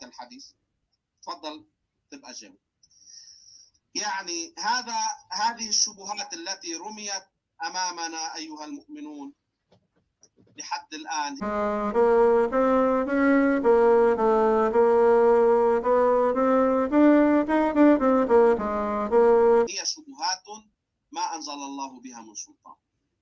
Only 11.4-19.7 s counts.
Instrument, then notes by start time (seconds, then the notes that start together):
bassoon
11.40 G#3
11.93 A#3
12.51 C4
13.06 C#4
13.63 A#3
14.16 A3
14.72 A#3
15.82 B3
16.34 C4
16.90 D4
17.47 D#4
17.74 D4
17.99 C4
18.28 A#3
18.57 G#3
19.10 A#3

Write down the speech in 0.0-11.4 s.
الحديث. تفضل تبقى جاوب. يعني هذا هذه الشبهات التي رميت أمامنا أيها المؤمنون لحد الآن